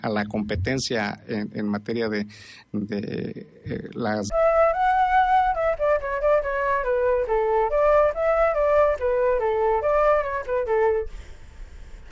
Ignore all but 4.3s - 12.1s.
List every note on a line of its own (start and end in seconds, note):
4.30 4.72 E5
4.72 5.54 F#5
5.54 5.75 E5
5.78 5.99 D5
6.00 6.21 C#5
6.21 6.42 D5
6.42 6.83 C#5
6.83 7.26 B4
7.27 7.70 A4
7.70 8.12 D5
8.14 8.54 E5
8.54 8.96 D5
8.99 9.39 B4
9.39 9.81 A4
9.81 10.23 D5
10.23 10.44 C#5
10.46 10.66 B4
10.66 11.08 A4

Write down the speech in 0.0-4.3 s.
a la competencia en, en materia de, de, eh, las